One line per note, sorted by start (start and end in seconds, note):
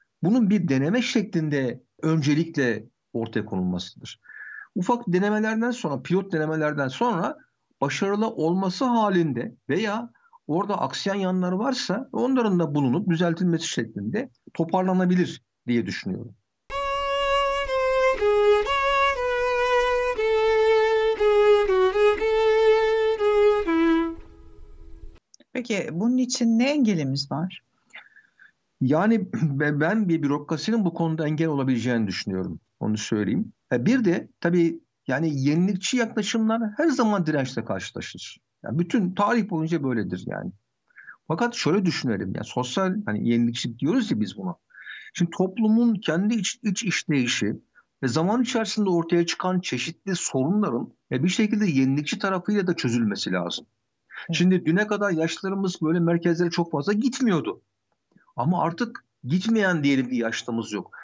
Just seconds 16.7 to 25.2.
16.70 17.67 C#5
17.67 18.17 C5
18.19 18.65 G#4
18.65 19.15 C#5
19.15 20.15 B4
20.16 21.16 A4
21.18 21.68 G#4
21.68 21.92 F#4
21.92 22.17 G#4
22.19 23.17 A4
23.17 23.66 G#4
23.66 24.16 E4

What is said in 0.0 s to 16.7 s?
bunun bir deneme şeklinde öncelikle ortaya konulmasıdır. Ufak denemelerden sonra, pilot denemelerden sonra başarılı olması halinde veya orada aksayan yanları varsa onların da bulunup düzeltilmesi şeklinde toparlanabilir diye düşünüyorum.